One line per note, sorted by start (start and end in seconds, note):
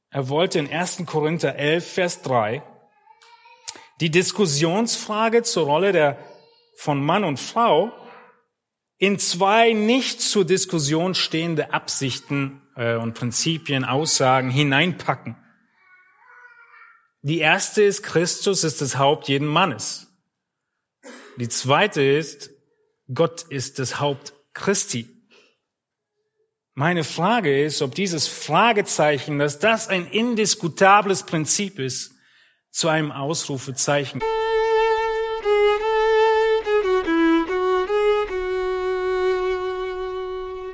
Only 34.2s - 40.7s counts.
34.20 35.41 A4
35.43 35.80 G#4
35.80 36.61 A4
36.64 36.83 G#4
36.83 37.04 F#4
37.06 37.46 E4
37.48 37.87 F#4
37.87 38.28 G#4
38.29 40.74 F#4